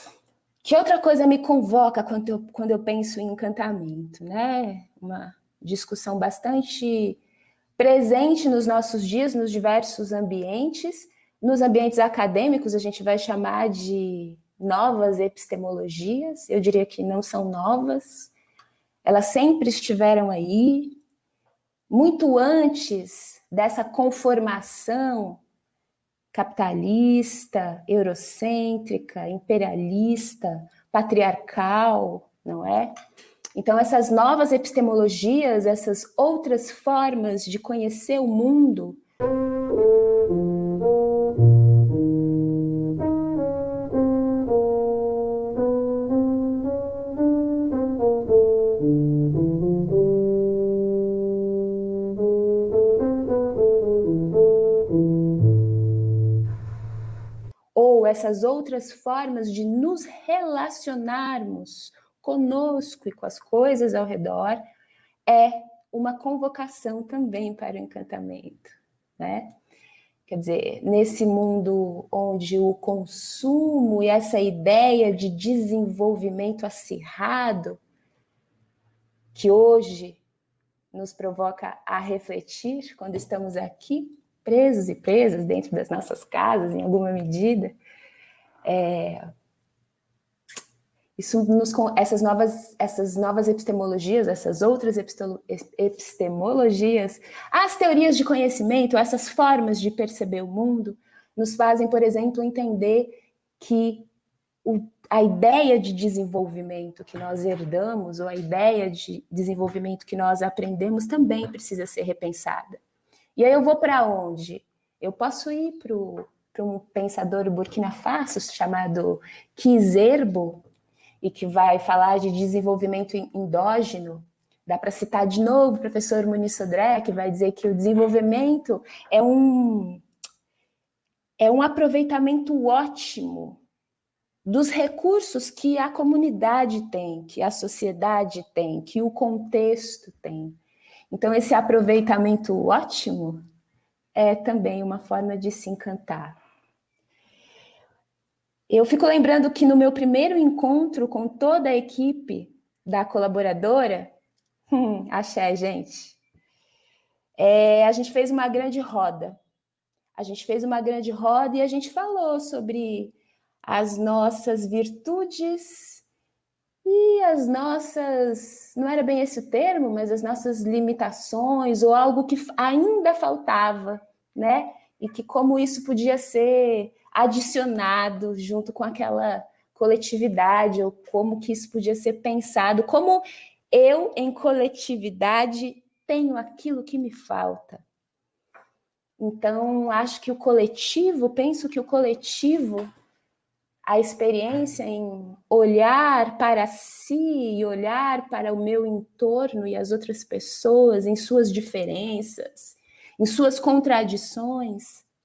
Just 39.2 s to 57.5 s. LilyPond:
\new Staff \with { instrumentName = "tuba" } { \time 4/4 \tempo 4 = 111 c'4 a4 f4 ais4 | ais,4 dis2 dis'8. cis'16~ | cis'8. c'4 ais2 b16~ | b8. c'4 cis'4 d'4 c'16~ |
c'16 ais8 a4 d4 e8 f8 g16~ | g1 | gis4 a8 c'8 b8 a8 gis8 e8 | a4 e4 a,2 | }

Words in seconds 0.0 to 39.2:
Que outra coisa me convoca quando eu, quando eu penso em encantamento, né? Uma discussão bastante presente nos nossos dias, nos diversos ambientes. Nos ambientes acadêmicos, a gente vai chamar de novas epistemologias, eu diria que não são novas, elas sempre estiveram aí, muito antes dessa conformação capitalista, eurocêntrica, imperialista, patriarcal, não é? Então, essas novas epistemologias, essas outras formas de conhecer o mundo,